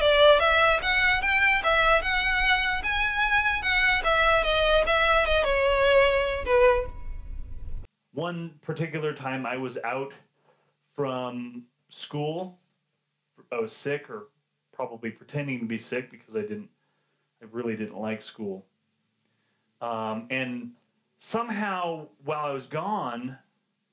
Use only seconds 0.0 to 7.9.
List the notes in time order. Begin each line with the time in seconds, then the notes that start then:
0.00 D5
0.39 E5
0.81 F#5
1.22 G5
1.63 E5
2.01 F#5
2.83 G#5
3.61 F#5
4.04 E5
4.43 D#5
4.86 E5
5.26 D#5
5.44 C#5
6.45 B4